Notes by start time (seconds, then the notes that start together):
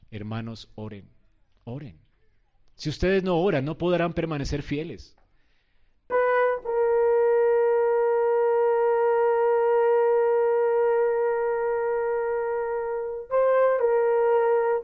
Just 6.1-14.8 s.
6.10 B4
6.64 A#4
13.30 C5
13.79 A#4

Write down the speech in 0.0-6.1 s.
hermanos, oren, oren. Si ustedes no oran, no podrán permanecer fieles.